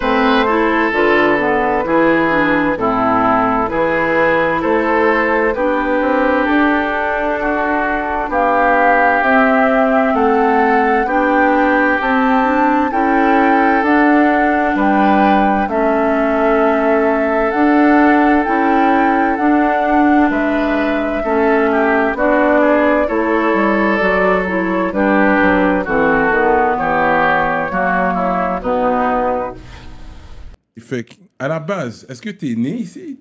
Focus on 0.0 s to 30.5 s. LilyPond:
<<
  \new Staff \with { instrumentName = "flute" } { \time 4/4 \tempo 4 = 65 c''4 b'2 a'4 | b'4 c''4 b'4 a'4~ | a'4 f''4 e''4 fis''4 | g''4 a''4 g''4 fis''4 |
g''4 e''2 fis''4 | g''4 fis''4 e''2 | d''4 cis''4 d''8 cis''8 b'4 | a'4 cis''2 b'4 | }
  \new Staff \with { instrumentName = "oboe" } { \time 4/4 b'8 a'4. gis'4 e'4 | gis'4 a'4 g'2 | fis'4 g'2 a'4 | g'2 a'2 |
b'4 a'2.~ | a'2 b'4 a'8 g'8 | fis'8 gis'8 a'2 g'4 | fis'4 g'4 fis'8 e'8 dis'4 | }
  \new Staff \with { instrumentName = "clarinet" } { \time 4/4 c'8 e'8 f'8 b8 e'8 d'8 c'4 | e'2 d'2~ | d'2 c'2 | d'4 c'8 d'8 e'4 d'4~ |
d'4 cis'2 d'4 | e'4 d'2 cis'4 | d'4 e'4 fis'8 e'8 d'4 | c'8 b4. ais4 b4 | }
  \new Staff \with { instrumentName = "bassoon" } { \time 4/4 a4 d4 e4 a,4 | e4 a4 b8 c'8 d'4~ | d'4 b4 c'4 a4 | b4 c'4 cis'4 d'4 |
g4 a2 d'4 | cis'4 d'4 gis4 a4 | b4 a8 g8 fis4 g8 fis8 | e8 dis8 e4 fis4 b,4 | }
>>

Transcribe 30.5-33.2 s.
Il fait que- à la base, est-ce que tu es né ici?